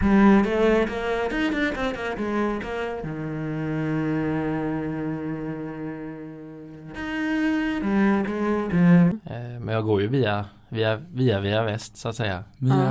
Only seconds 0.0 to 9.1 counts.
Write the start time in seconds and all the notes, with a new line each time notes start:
0.01 G3
0.44 A3
0.88 A#3
1.30 D#4
1.52 D4
1.75 C4
1.95 A#3
2.17 G#3
2.62 A#3
3.03 D#3
6.94 D#4
7.81 G3
8.26 G#3
8.72 F3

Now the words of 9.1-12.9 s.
Eh, Men jag går ju via via via, via väst så att säga. Via, Ja.